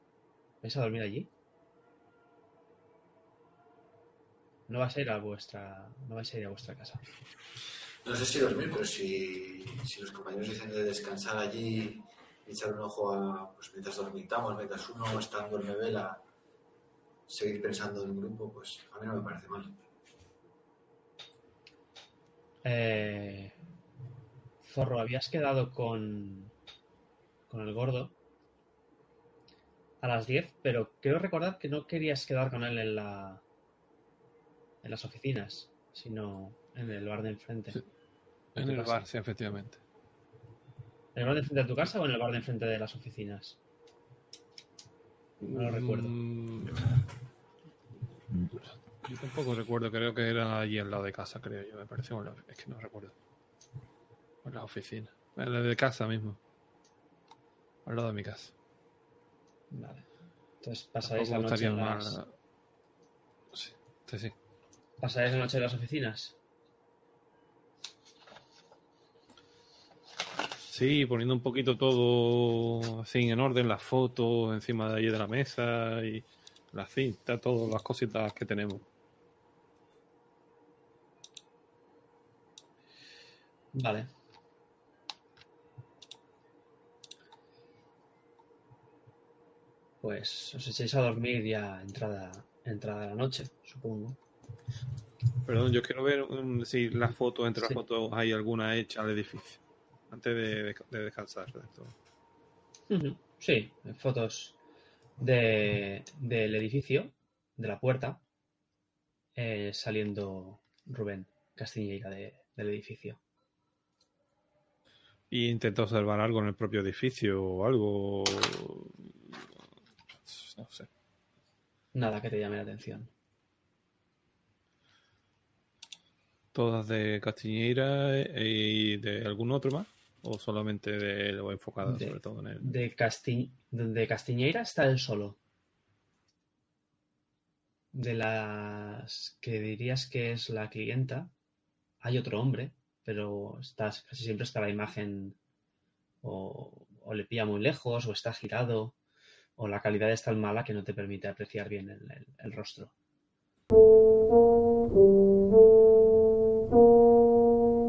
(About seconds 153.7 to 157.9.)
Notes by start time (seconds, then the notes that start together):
153.70 A3
154.29 A#3
154.94 G3
155.50 A3
156.72 A#3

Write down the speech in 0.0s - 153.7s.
¿Vais a dormir allí? No vais a ir a vuestra, no vais a ir a vuestra casa. No sé si dormir, pero si, si los compañeros dicen de descansar allí echar un ojo a, pues mientras dormitamos, mientras uno está en duerme vela, seguir pensando en grupo, pues a mí no me parece mal. Eh, Zorro, habías quedado con, con el gordo a las 10, pero creo recordar que no querías quedar con él en la en las oficinas, sino en el bar de enfrente. Sí. ¿En el casa? bar, sí, efectivamente. ¿En el bar de enfrente de tu casa o en el bar de enfrente de las oficinas? No lo recuerdo. Mm, Yo tampoco recuerdo, creo que era allí al lado de casa, creo yo, me parece. o en la- es que no recuerdo. O en la oficina. En la de casa mismo. Al lado de mi casa. Vale. Entonces pasaréis la noche en las, mal. Sí, sí, sí. pasaréis la noche en las oficinas. Sí, poniendo un poquito todo así en orden, las fotos encima de allí de la mesa y la cinta, todas las cositas que tenemos. Vale. Pues os echéis a dormir ya entrada, entrada la noche, supongo. Perdón, yo quiero ver um, si las fotos, entre Sí. las fotos hay alguna hecha al edificio. Antes de, de- de descansar. de todo. Ujú. Sí, fotos de, del edificio, de la puerta, eh, saliendo Rubén Castilleira de- del edificio. Y intenta observar algo en el propio edificio o algo. No sé. Nada que te llame la atención. ¿Todas de Castiñeira eh, y de algún otro más? ¿O solamente de lo enfocado De- sobre todo en él? De, Casti de Castiñeira está él solo. De las que dirías que es la clienta, hay otro hombre, pero estás, casi siempre está la imagen o, o le pilla muy lejos o está girado o la calidad es tan mala que no te permite apreciar bien el, el- el rostro.